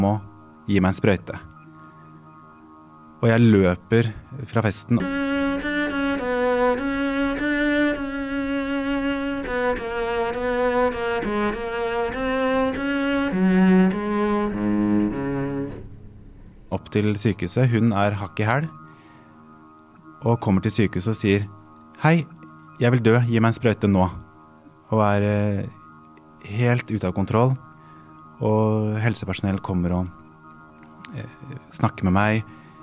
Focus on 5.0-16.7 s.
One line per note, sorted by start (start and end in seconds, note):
5.00 5.59 C#4
5.61 5.90 D4
5.90 6.19 C#4
6.19 6.77 B3
6.77 7.37 C#4
7.38 7.95 D4
7.95 9.43 C#4
9.46 9.76 B3
9.77 10.34 A#3
10.34 10.92 B3
10.92 11.22 A#3
11.24 11.53 G#3
11.53 12.12 A#3
12.13 12.73 C4
12.76 13.31 C#4
13.31 13.91 F#3
13.92 14.51 G#3
14.52 15.10 G#2
15.10 15.70 C#3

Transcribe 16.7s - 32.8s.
opp til sykehuset. Hun er hakk i hæl. Og kommer til sykehuset og sier Hei, jeg vil dø, gi meg en sprøyte nå. Og er eh, helt ute av kontroll. Og helsepersonell kommer og eh, snakker med meg.